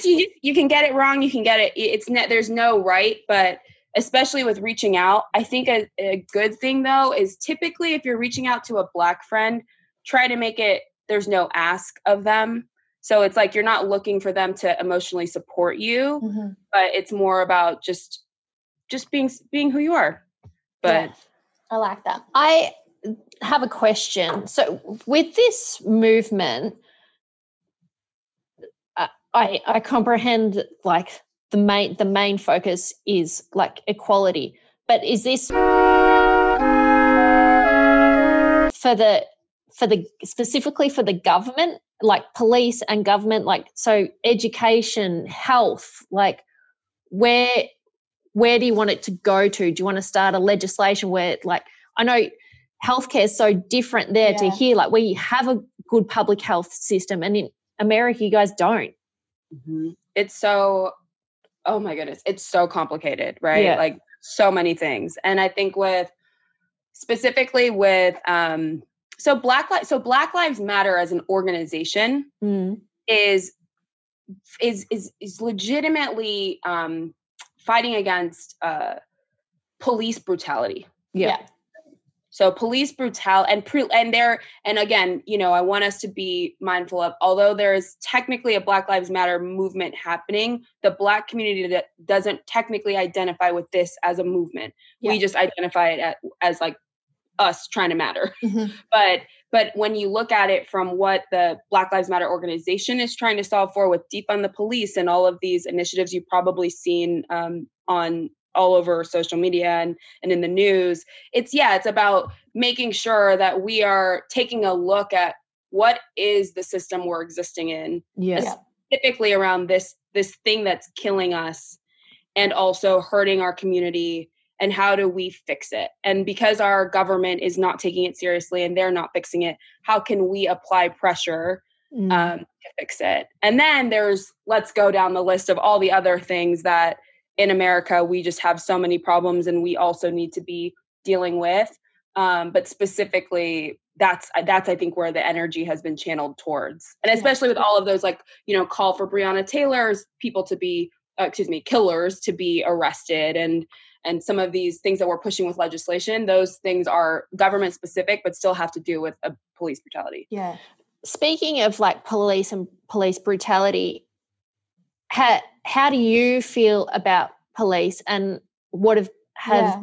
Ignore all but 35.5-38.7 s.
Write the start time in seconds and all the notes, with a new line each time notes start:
35.50 D#4 F#4 A#4 F#5
36.57 C4 D#4 G#4 G#5
37.14 F#5
37.62 C#4 E5
38.16 D#4 D#5